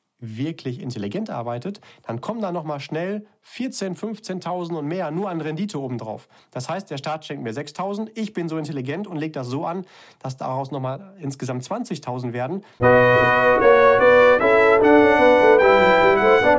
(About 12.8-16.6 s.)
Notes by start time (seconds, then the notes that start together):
12.80 B2 F#4 B4 D#5
13.20 B3
13.59 A#3 C#5
13.99 B3 B4 D5
14.39 C#4 E4 A4 E5
14.80 D4 F#5
15.02 C#4
15.17 B3 B4
15.40 A3
15.58 G3 E4 G5
15.79 F#3
16.01 G3
16.16 A3 C5 F#5
16.42 B3 D4 D5